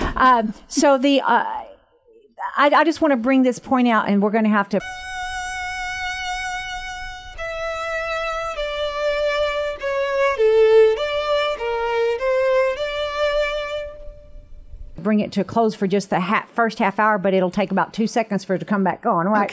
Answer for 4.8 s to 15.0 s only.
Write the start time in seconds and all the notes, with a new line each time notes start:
4.80 F#5
7.37 E5
8.56 D5
9.80 C#5
10.36 A4
10.96 D5
11.58 A#4
12.18 C5
12.76 D5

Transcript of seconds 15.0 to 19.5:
bring it to a close for just the ha- first half hour, but it'll take about two seconds for it to come back on, right?